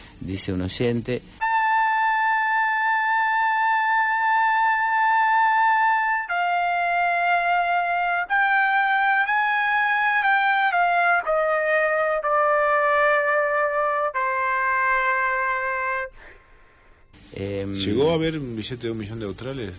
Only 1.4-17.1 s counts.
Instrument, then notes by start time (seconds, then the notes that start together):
trumpet
1.40 A5
6.28 F5
8.29 G5
9.26 G#5
10.23 G5
10.72 F5
11.25 D#5
12.22 D5
14.14 C5